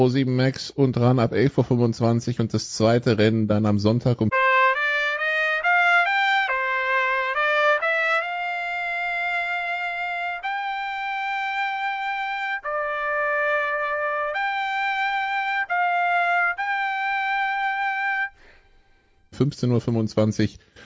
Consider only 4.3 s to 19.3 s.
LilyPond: \new Staff \with { instrumentName = "trumpet" } { \time 4/4 \tempo 4 = 137 c''4 d''4 dis''4 f''4 | g''4 c''2 d''4 | e''4 f''2.~ | f''2 g''2~ |
g''2. d''4~ | d''2. g''4~ | g''2 f''2 | g''1 | }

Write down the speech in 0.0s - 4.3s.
Pro7 Max und RAN ab 11.25 Uhr und das zweite Rennen dann am Sonntag um